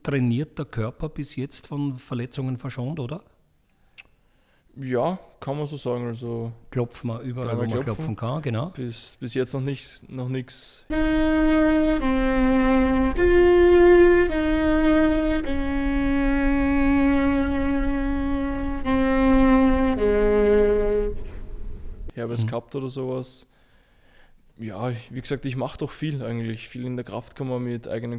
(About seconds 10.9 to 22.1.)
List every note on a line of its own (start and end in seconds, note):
10.90 12.00 D#4
12.00 13.13 C4
13.17 14.29 F4
14.29 15.42 D#4
15.44 18.83 C#4
18.83 19.96 C4
19.96 21.09 G#3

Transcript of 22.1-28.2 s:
Herbes mhm. gehabt oder sowas. Ja, wie gesagt, ich mache doch viel eigentlich. Viel in der Kraftkammer mit eigenem